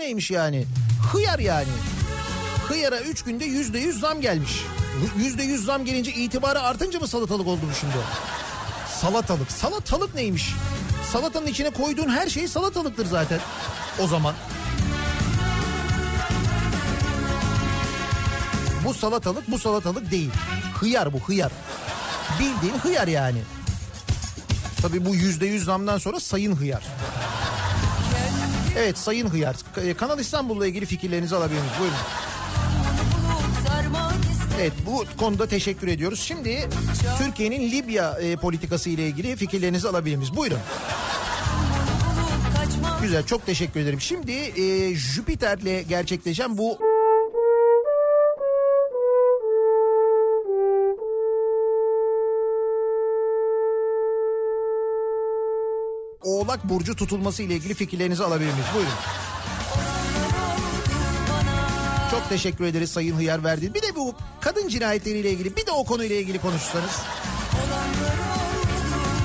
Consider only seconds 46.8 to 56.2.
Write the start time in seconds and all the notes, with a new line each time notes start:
46.80 A4
47.33 A#4
47.84 D5
48.37 C#5
48.91 B4
49.39 A4
50.44 G4
50.98 A4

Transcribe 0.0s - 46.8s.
neymiş yani? Hıyar yani. Hıyara 3 günde yüzde yüz zam gelmiş. Yüzde yüz zam gelince itibarı artınca mı salatalık oldu bu şimdi? Salatalık. Salatalık neymiş? Salatanın içine koyduğun her şey salatalıktır zaten. O zaman. Bu salatalık bu salatalık değil. Hıyar bu hıyar. Bildiğin hıyar yani. Tabii bu yüzde yüz zamdan sonra sayın hıyar. Evet sayın hıyar. K- Kanal İstanbul'la ilgili fikirlerinizi alabilir miyiz? Buyurun. Evet bu konuda teşekkür ediyoruz. Şimdi Türkiye'nin Libya e, politikası ile ilgili fikirlerinizi alabilir miyiz? Buyurun. Güzel çok teşekkür ederim. Şimdi e, Jüpiter'le gerçekleşen bu